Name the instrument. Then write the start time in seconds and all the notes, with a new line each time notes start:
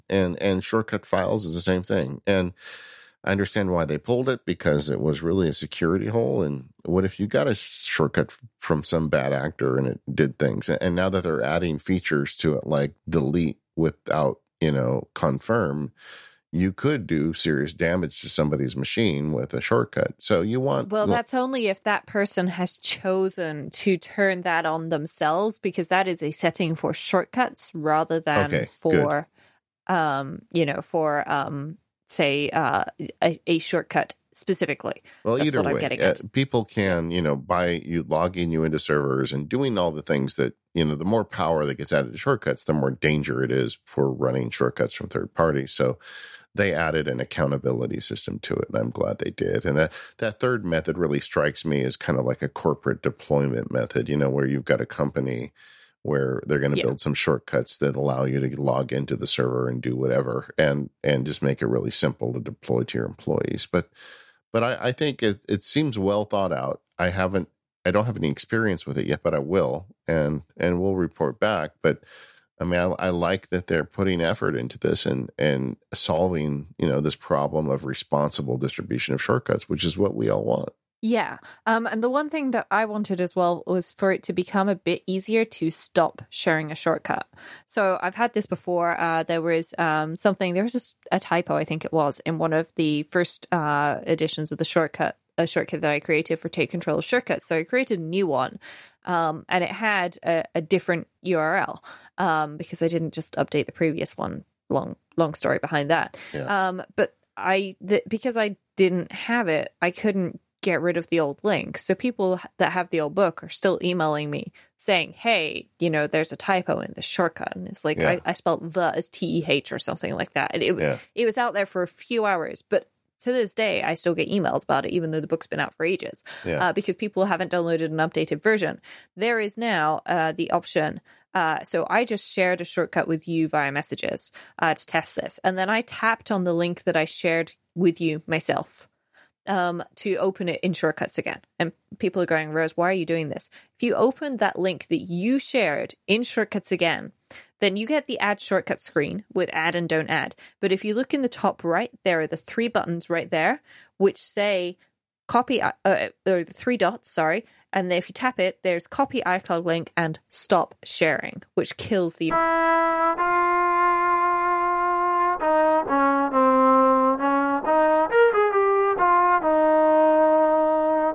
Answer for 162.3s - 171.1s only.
trombone
162.30 E4
163.17 F4
165.40 D#4
165.88 C#4
166.31 C4
167.18 C#4
167.65 D#4
168.10 A#4
168.33 G#4
168.52 G4
168.98 F4
169.42 D#4